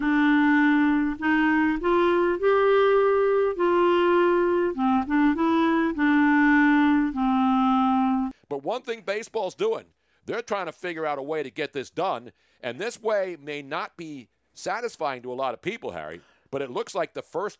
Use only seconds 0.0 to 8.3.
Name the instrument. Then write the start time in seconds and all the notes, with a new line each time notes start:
clarinet
0.00 D4
1.19 D#4
1.80 F4
2.39 G4
3.56 F4
4.74 C4
5.07 D4
5.34 E4
5.94 D4
7.13 C4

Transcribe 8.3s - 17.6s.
But one thing baseball's doing, they're trying to figure out a way to get this done, and this way may not be satisfying to a lot of people, Harry, but it looks like the first